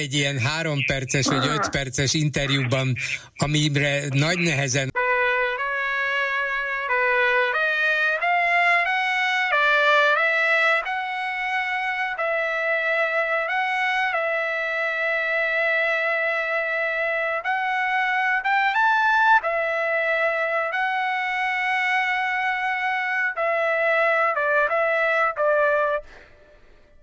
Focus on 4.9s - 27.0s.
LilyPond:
\new Staff \with { instrumentName = "trumpet" } { \time 4/4 \tempo 4 = 91 b'4 cis''2 b'4 | dis''4 f''4 fis''4 d''4 | e''4 fis''2 e''4~ | e''4 fis''4 e''2~ |
e''2. fis''4~ | fis''8 g''8 a''4 e''2 | fis''1 | e''4. d''8 e''4 d''4 | }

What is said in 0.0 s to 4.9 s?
egy ilyen három perces vagy öt perces interjúban, amire nagy nehezen